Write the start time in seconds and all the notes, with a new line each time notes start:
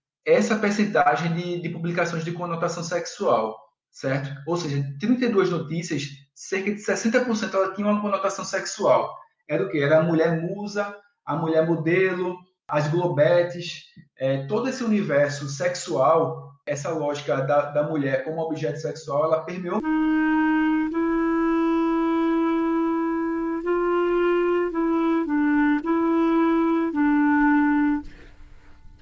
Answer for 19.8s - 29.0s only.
19.80 D#4
20.90 E4
23.63 F4
24.70 E4
25.25 D4
25.83 E4
26.92 D4